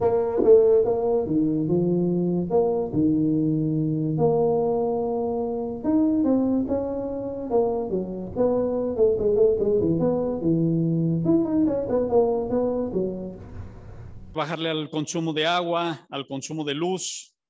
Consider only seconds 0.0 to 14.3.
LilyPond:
\new Staff \with { instrumentName = "tuba" } { \time 4/4 \tempo 4 = 144 ais4 a4 ais4 dis4 | f2 ais4 dis4~ | dis2 ais2~ | ais2 dis'4 c'4 |
cis'2 ais4 fis4 | b4. a8 gis8 a8 gis8 e8 | b4 e2 e'8 dis'8 | cis'8 b8 ais4 b4 fis4 | }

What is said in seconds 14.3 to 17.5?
bajarle al consumo de agua, al consumo de luz,